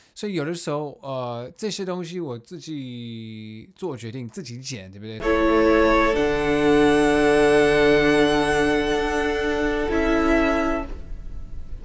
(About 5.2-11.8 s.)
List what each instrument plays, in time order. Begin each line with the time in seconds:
5.20 cello A3, viola E4, violin A4 C#5
6.12 cello D3, viola D4, violin F#5
8.94 cello D4
9.89 cello C#4, viola E4, violin E5